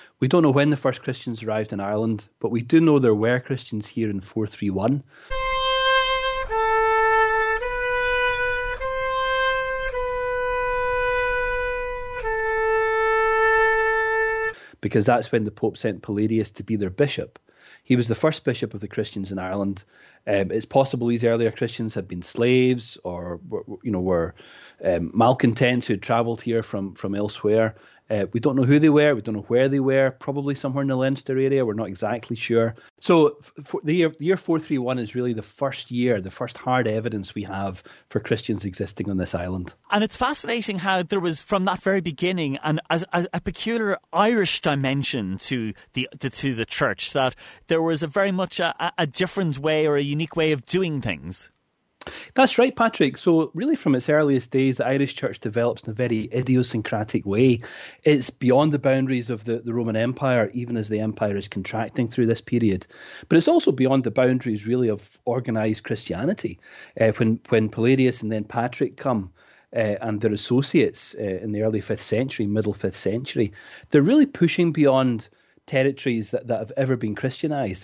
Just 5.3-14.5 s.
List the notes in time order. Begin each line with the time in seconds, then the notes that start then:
5.30 C5
6.49 A4
7.61 B4
8.79 C5
9.92 B4
12.22 A4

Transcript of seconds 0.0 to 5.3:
We don't know when the first Christians arrived in Ireland, but we do know there were Christians here in 431,